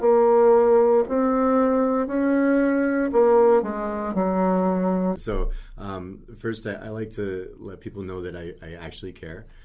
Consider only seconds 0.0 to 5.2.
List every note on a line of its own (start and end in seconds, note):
0.00 1.03 A#3
1.08 2.07 C4
2.07 3.10 C#4
3.12 3.62 A#3
3.62 4.14 G#3
4.14 5.16 F#3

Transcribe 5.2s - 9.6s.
So, um, first, I, I, like to let people know that I, I actually care,